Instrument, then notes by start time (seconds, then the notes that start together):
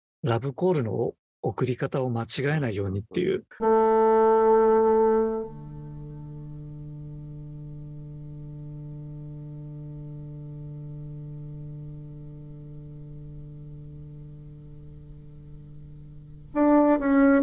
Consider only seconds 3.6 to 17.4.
bassoon
3.60 A3
5.43 D3
16.54 D4
16.99 C#4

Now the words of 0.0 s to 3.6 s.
ラブコールの送り方を間違えないようにっていう。